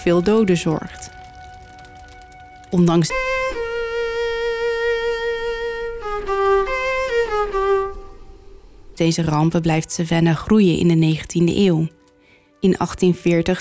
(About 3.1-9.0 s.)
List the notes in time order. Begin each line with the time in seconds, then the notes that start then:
3.10 C5
3.54 A#4
6.02 G#4
6.27 G4
6.66 C5
7.09 A#4
7.28 G#4
7.52 G4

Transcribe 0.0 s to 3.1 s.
veel doden zorgt. Ondanks